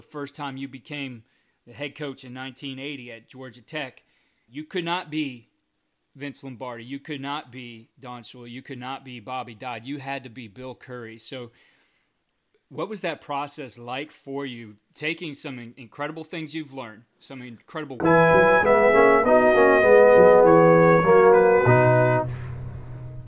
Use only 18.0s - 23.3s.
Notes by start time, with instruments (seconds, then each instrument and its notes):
18.00 tuba E3, trombone E4, horn B4, trumpet G#5
18.32 tuba F#3
18.61 tuba G#3, trombone B3, horn G#4, trumpet E5
18.92 tuba A#3, trombone C#4
19.23 tuba B3, trombone D#4, horn F#4, trumpet D#5
19.54 tuba A#3, trombone C#4
19.81 tuba G#3, trombone B3, horn G#4
20.16 tuba F#3
20.43 tuba E3, trumpet C#5
21.03 tuba F#3, trombone A#3, horn F#4
21.33 trumpet B4
21.65 tuba B2, trombone D#4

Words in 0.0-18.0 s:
first time you became the head coach in 1980 at Georgia Tech you could not be Vince Lombardi you could not be Don Shula you could not be Bobby Dodd you had to be Bill Curry. So what was that process like for you, taking some incredible things you've learned, some incredible